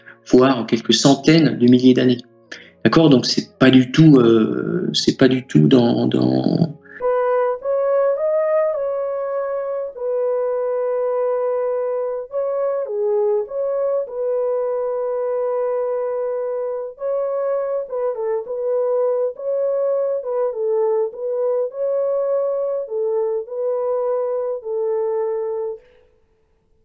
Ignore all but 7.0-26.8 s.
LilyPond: \new Staff \with { instrumentName = "horn" } { \time 4/4 \tempo 4 = 102 b'4 cis''4 dis''4 cis''4~ | cis''4 b'2.~ | b'4 cis''4 gis'4 cis''4 | b'1~ |
b'4 cis''4. b'8 a'8 b'8~ | b'4 cis''4. b'8 a'4 | b'4 cis''2 a'4 | b'2 a'2 | }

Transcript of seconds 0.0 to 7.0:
voire quelques centaines de milliers d'années. D'accord? Donc c'est pas du tout, euh, c'est pas du tout dans, dans